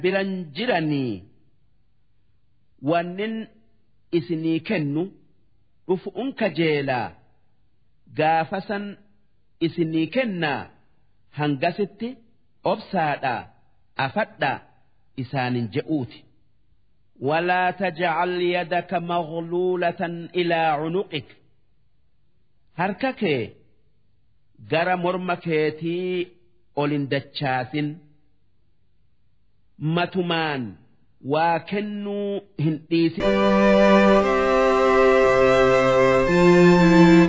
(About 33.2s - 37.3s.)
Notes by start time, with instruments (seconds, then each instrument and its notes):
33.20 cello G3, viola G4, violin B4 D5
34.22 cello C4, violin C5 E5
35.25 cello C3
36.26 cello F3, viola F4, violin A5
36.80 viola E4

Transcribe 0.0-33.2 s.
biran jiranii? Wannin isinii kennu dhufu'un kajeelaa gaafasan isinii kennaa hangasitti obsaadhaa afadhaa isaanin je'uuti. ولا تجعل يدك مغلولة إلى عنقك هركك جرى مرمكيتي أولين دتشاسن متمان وكنوا هنديس